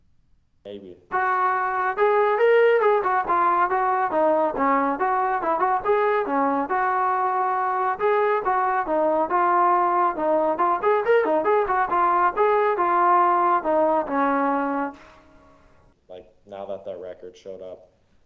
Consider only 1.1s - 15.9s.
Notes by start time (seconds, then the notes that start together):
1.12 F#4
1.97 G#4
2.38 A#4
2.81 G#4
3.03 F#4
3.27 F4
3.69 F#4
4.11 D#4
4.56 C#4
4.99 F#4
5.41 E4
5.59 F#4
5.85 G#4
6.26 C#4
6.69 F#4
7.99 G#4
8.44 F#4
8.86 D#4
9.29 F4
10.16 D#4
10.57 F4
10.82 G#4
11.05 A#4
11.24 D#4
11.44 G#4
11.67 F#4
11.90 F4
12.36 G#4
12.77 F4
13.63 D#4
14.07 C#4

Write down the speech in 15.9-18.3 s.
like now that that record showed up.